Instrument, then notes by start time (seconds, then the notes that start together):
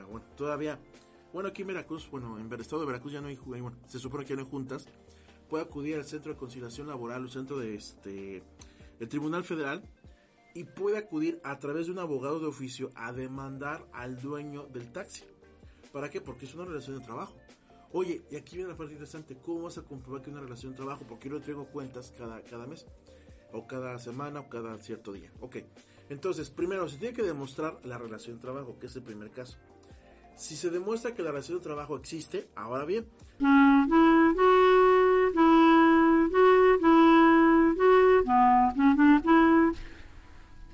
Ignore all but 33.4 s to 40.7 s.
clarinet
33.40 C#4
33.87 E4
34.34 F#4
35.33 E4
36.30 F#4
36.79 E4
37.75 F#4
38.23 B3
38.75 C#4
38.95 D4
39.23 E4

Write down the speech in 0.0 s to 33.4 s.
Bueno, todavía. Bueno, aquí en Veracruz, bueno, en el estado de Veracruz ya no hay. Bueno, se supone que no hay juntas puede acudir al Centro de Conciliación Laboral o Centro de este el Tribunal Federal y puede acudir a través de un abogado de oficio a demandar al dueño del taxi. ¿Para qué? Porque es una relación de trabajo. Oye, y aquí viene la parte interesante, ¿cómo vas a comprobar que es una relación de trabajo? Porque yo entrego cuentas cada, cada mes, o cada semana, o cada cierto día. Ok, entonces, primero, se tiene que demostrar la relación de trabajo, que es el primer caso. Si se demuestra que la relación de trabajo existe, ahora bien,